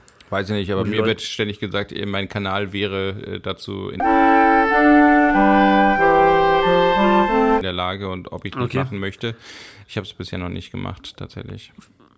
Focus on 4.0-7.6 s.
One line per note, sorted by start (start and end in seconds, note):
4.00 4.68 C#4
4.00 4.67 E4
4.00 5.33 A4
4.00 4.65 G5
4.68 5.97 D4
4.68 5.34 D4
4.68 5.32 F#5
5.32 5.96 G3
5.32 5.99 B4
5.32 6.61 G5
5.96 6.62 E3
5.96 6.95 G4
5.96 7.61 C5
6.61 6.95 F3
6.61 7.59 A5
6.95 7.26 G3
6.95 7.28 F4
7.26 7.59 A3
7.26 7.60 C4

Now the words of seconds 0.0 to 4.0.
Weiß ich nicht, aber mir Leute wird ständig gesagt, mein Kanal wäre äh, dazu in